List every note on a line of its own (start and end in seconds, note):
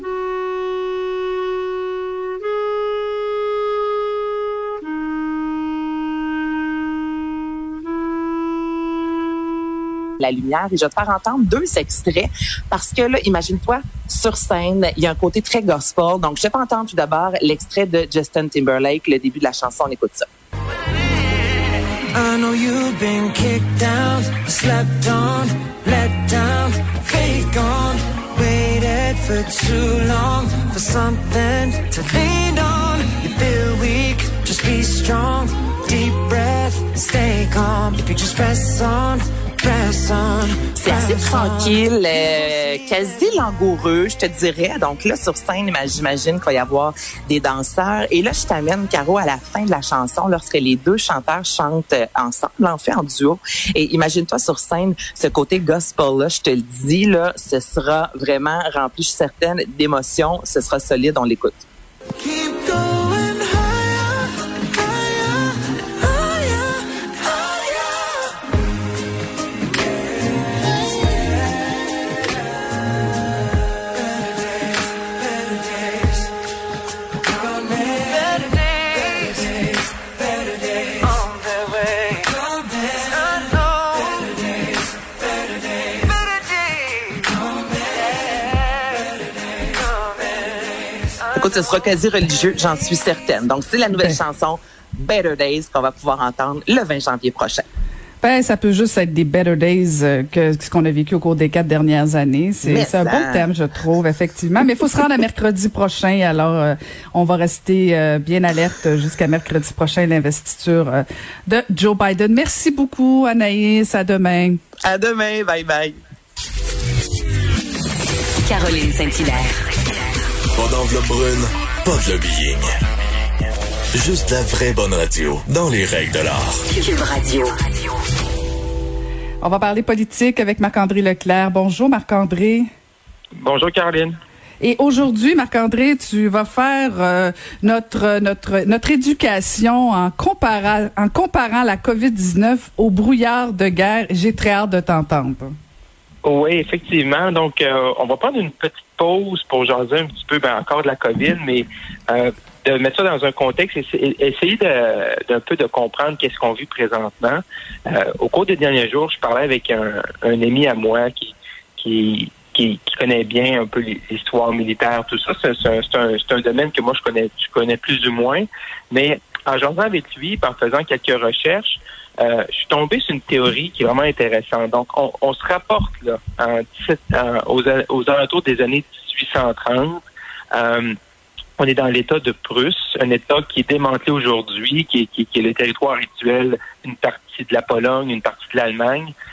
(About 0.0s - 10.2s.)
0.00 2.39 F#4
2.39 4.79 G#4
4.81 7.81 D#4
7.82 10.20 E4